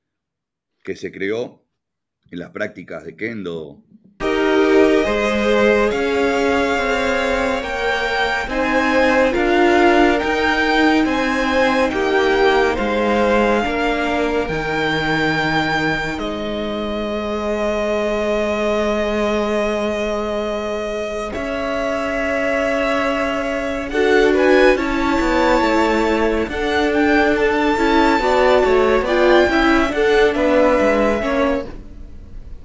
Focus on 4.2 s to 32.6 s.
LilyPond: <<
  \new Staff \with { instrumentName = "violin" } { \time 4/4 \tempo 4 = 70 dis''2 f''2 | g''4 gis''4 f''4 g''4 | gis''4 g''4 f''2 | g''2 dis''2~ |
dis''1 | e''2. fis''8 gis''8 | a''2 fis''8 g''8 a''4~ | a''4 g''4 fis''8 e''4. | }
  \new Staff \with { instrumentName = "violin" } { \time 4/4 ais'4 c''4 cis''2~ | cis''4 c''4 ais'2 | c''4 g'4 c''4 ais'4~ | ais'2 c''2~ |
c''1 | cis''2. a'8 b'8 | cis''2 a'2 | d''8 cis''8 d''8 e''8 a'8 b'4 cis''8 | }
  \new Staff \with { instrumentName = "viola" } { \time 4/4 g'4 gis'2. | ais'4 dis'4 f'4 dis'4~ | dis'2. d'4 | dis'2. gis'4~ |
gis'1~ | gis'2. fis'4 | e'2 d'4. e'8 | fis'4 f'8 e'8 d'4. cis'8 | }
  \new Staff \with { instrumentName = "cello" } { \time 4/4 dis'4 gis4 cis'4 c'4 | ais4 c'4 d'4 dis'4 | c'4 ais4 gis4 ais4 | dis2 gis2~ |
gis1 | cis'2. d'4 | cis'8 b8 a4 d'4. cis'8 | b8 a8 b8 cis'8 d'8 b8 gis8 ais8 | }
>>